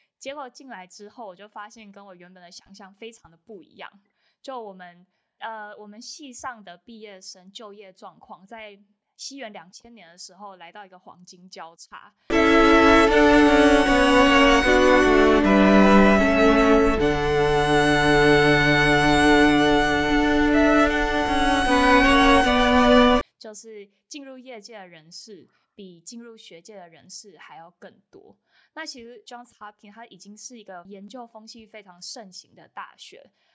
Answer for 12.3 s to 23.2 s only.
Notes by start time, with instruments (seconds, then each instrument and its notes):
12.30 cello C#4, viola E4, violin A4 E5
13.08 cello D4, viola D4, violin F#5
13.46 cello C#4
13.85 cello B3, viola C#4, violin C#5
14.26 cello A#3
14.63 cello B3, viola D4, violin F#4
15.04 cello A3
15.43 cello G3, violin B4 E5
16.17 cello A3, viola C#4, violin A4
16.97 cello D3, viola D4, violin F#5
20.09 cello D4
20.53 violin E5
20.89 violin F#5
21.26 cello C#4
21.65 cello B3, viola C#4, violin B4
22.03 cello A#3, violin C#5
22.44 viola B3, cello B3, violin D5